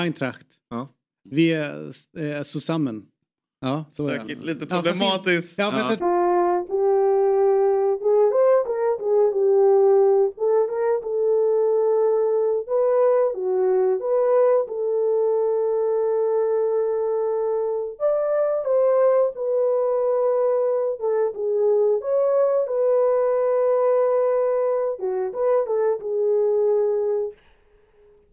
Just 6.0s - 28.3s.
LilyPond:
\new Staff \with { instrumentName = "horn" } { \time 4/4 \tempo 4 = 90 f'4 g'2 gis'8 c''8 | ais'8 gis'8 g'4. a'8 ais'8 a'8~ | a'2 b'4 fis'4 | b'4 a'2.~ |
a'2 d''4 c''4 | b'2~ b'8 a'8 gis'4 | cis''4 b'2.~ | b'8 fis'8 b'8 a'8 gis'2 | }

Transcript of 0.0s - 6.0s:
Eintracht. Ja. Vi är eh, zusammen. Ja, så är det. Stökigt, Lite Ja, fast problematiskt. Ja, Ja.